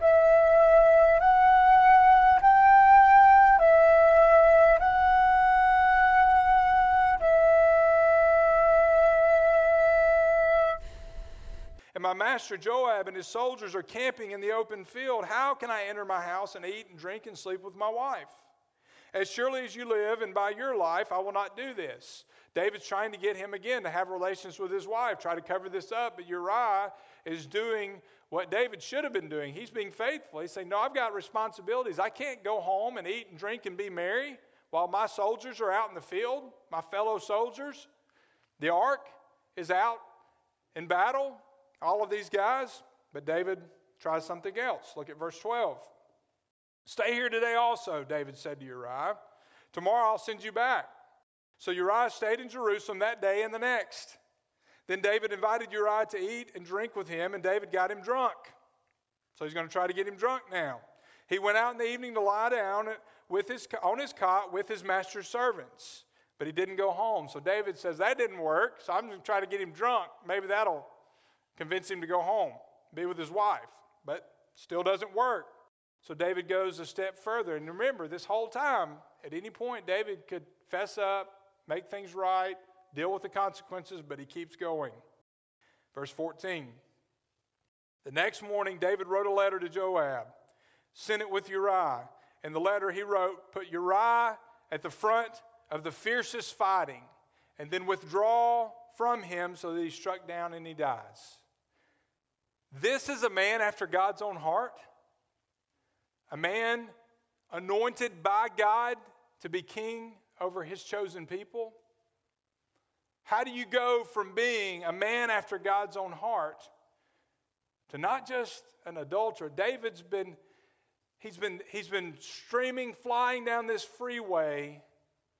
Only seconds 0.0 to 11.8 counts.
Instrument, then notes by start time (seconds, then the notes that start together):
flute
0.00 E5
1.19 F#5
2.41 G5
3.58 E5
4.79 F#5
7.19 E5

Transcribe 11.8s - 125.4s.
and my master Joab and his soldiers are camping in the open field, how can I enter my house and eat and drink and sleep with my wife? As surely as you live and by your life, I will not do this. David's trying to get him again to have relations with his wife, try to cover this up, but Uriah is doing what David should have been doing. He's being faithful. He's saying, No, I've got responsibilities. I can't go home and eat and drink and be merry while my soldiers are out in the field, my fellow soldiers. The ark is out in battle all of these guys, but David tries something else. Look at verse 12. Stay here today also, David said to Uriah. Tomorrow I'll send you back. So Uriah stayed in Jerusalem that day and the next. Then David invited Uriah to eat and drink with him, and David got him drunk. So he's going to try to get him drunk now. He went out in the evening to lie down with his, on his cot with his master's servants, but he didn't go home. So David says, That didn't work, so I'm going to try to get him drunk. Maybe that'll convince him to go home, be with his wife, but still doesn't work. So David goes a step further. And remember, this whole time, at any point, David could fess up, make things right, deal with the consequences, but he keeps going. Verse 14. The next morning, David wrote a letter to Joab, sent it with Uriah. And the letter he wrote put Uriah at the front of the fiercest fighting, and then withdraw from him so that he's struck down and he dies. This is a man after God's own heart, a man anointed by God to be king over his chosen people. How do you go from being a man after God's own heart to not just an adulterer? David's been he's been he's been streaming flying down this freeway